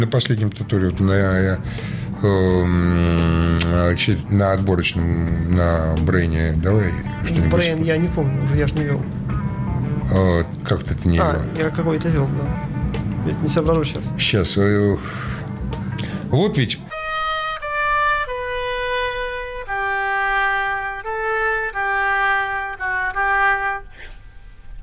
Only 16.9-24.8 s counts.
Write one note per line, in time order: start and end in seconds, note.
16.90 17.59 D#5
17.61 18.27 D5
18.27 19.65 B4
19.67 21.03 G4
21.03 21.72 A4
21.73 22.77 G4
22.79 23.14 F#4
23.14 23.82 G4